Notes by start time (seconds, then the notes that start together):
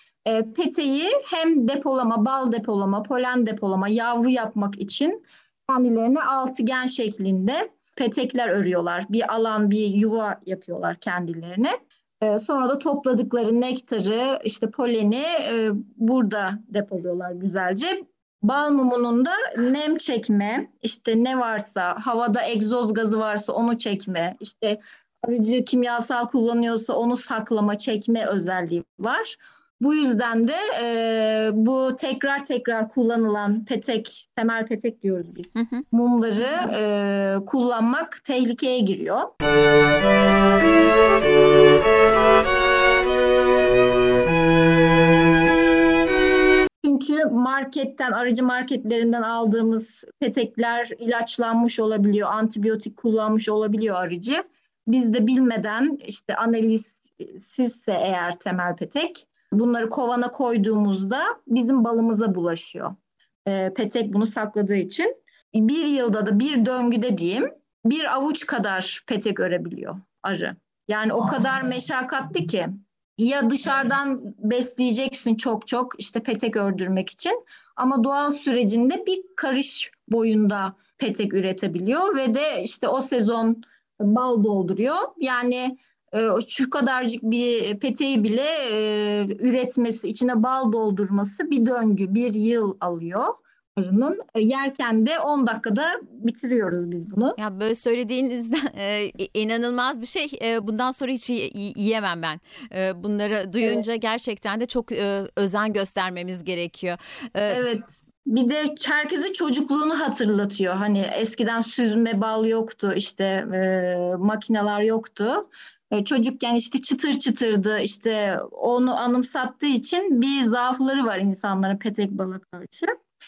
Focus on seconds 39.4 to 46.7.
39.40 D3 A4 D5 F#5
39.99 G3 B4 E5
40.31 G4
40.61 A3 E4 C#5
40.94 A4
41.06 G4
41.20 D3 F#4 A4 D5
41.80 A3 A4 C#5 E5
42.14 G4 B4
42.43 A#3 F#4 C#5 F#5
43.02 B3 B4 D#5
43.65 B2
44.24 E3 E4 G#5
45.48 E4
46.06 D#4 F#4 F#5